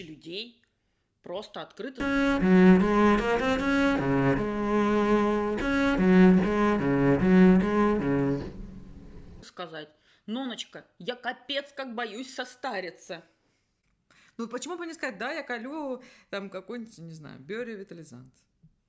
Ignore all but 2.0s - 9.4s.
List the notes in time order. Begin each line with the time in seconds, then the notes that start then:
2.00 C#4
2.41 F#3
2.80 G#3
3.19 A#3
3.39 C4
3.59 C#4
3.98 C#3
4.37 G#3
5.61 C#4
5.98 F#3
6.44 G#3
6.79 C#3
7.20 F#3
7.61 G#3
8.00 C#3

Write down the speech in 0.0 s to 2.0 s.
людей просто открыто